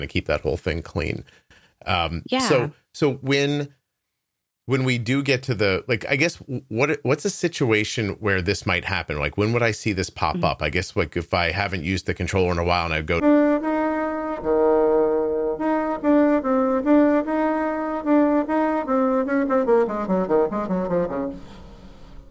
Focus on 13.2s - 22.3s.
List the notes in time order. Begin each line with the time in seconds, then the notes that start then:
13.20 D4
13.61 D#4
14.42 D#3
15.58 D#4
16.02 D4
16.42 C4
16.84 D4
17.25 D#4
18.04 D4
18.47 D#4
18.86 C4
19.25 C#4
19.49 C4
19.66 A#3
19.87 G#3
20.07 F#3
20.27 D#3
20.50 G#3
20.68 F#3
20.88 F3
21.08 C#3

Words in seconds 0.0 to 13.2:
of keep that whole thing clean. Um, yeah. So so when when we do get to the like, I guess what what's a situation where this might happen? Like when would I see this pop mm-hmm. up? I guess like if I haven't used the controller in a while and I go